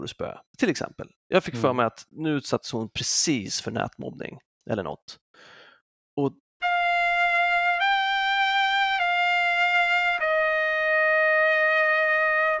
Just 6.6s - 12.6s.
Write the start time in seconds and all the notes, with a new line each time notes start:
6.62 F5
7.80 G5
8.99 F5
10.20 D#5